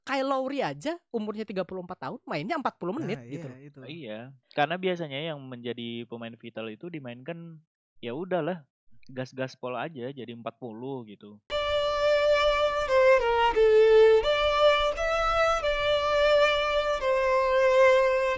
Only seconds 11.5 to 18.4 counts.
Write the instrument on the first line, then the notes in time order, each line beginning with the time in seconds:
violin
11.50 D5
12.88 C5
13.19 A#4
13.54 A4
14.23 D5
14.96 E5
15.62 D5
17.00 C5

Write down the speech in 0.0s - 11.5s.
Kyle Lowry aja umurnya 34 tahun mainnya 40 menit Nah, gitu. Iya, itu. Iya, karena biasanya yang menjadi pemain vital itu dimainkan ya udahlah gas-gas pol aja jadi 40 gitu.